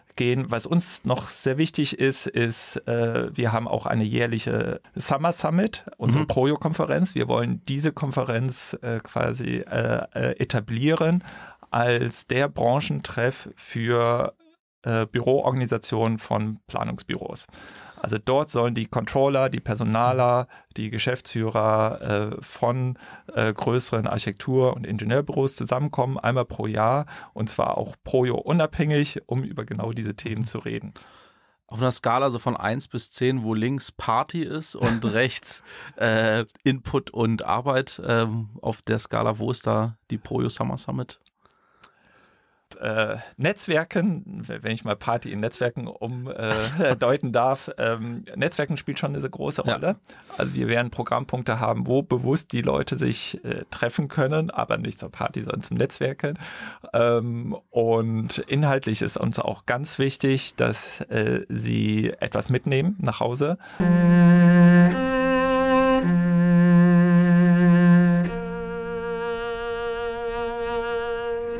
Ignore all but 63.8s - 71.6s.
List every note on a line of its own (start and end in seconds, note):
63.80 64.91 F3
64.92 66.02 C4
66.02 68.24 F3
68.26 71.59 A#3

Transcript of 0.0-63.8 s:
gehen. Was uns noch sehr wichtig ist, ist, äh, wir haben auch eine jährliche Summer Summit, unsere mhm. Projo-Konferenz. Wir wollen diese Konferenz äh, quasi äh, äh etablieren als der Branchentreff für äh, Büroorganisationen von Planungsbüros. Also dort sollen die Controller, die Personaler, die Geschäftsführer äh, von äh, größeren Architektur- und Ingenieurbüros zusammenkommen, einmal pro Jahr und zwar auch pro Jahr unabhängig, um über genau diese Themen zu reden. Auf einer Skala so von 1 bis 10, wo links Party ist und rechts äh, Input und Arbeit, ähm, auf der Skala, wo ist da die Projo Summer Summit? Äh, Netzwerken, wenn ich mal Party in Netzwerken umdeuten äh, darf, ähm, Netzwerken spielt schon eine große Rolle. Ja. Also wir werden Programmpunkte haben, wo bewusst die Leute sich äh, treffen können, aber nicht zur Party, sondern zum Netzwerken. Ähm, und inhaltlich ist uns auch ganz wichtig, dass äh, sie etwas mitnehmen nach Hause.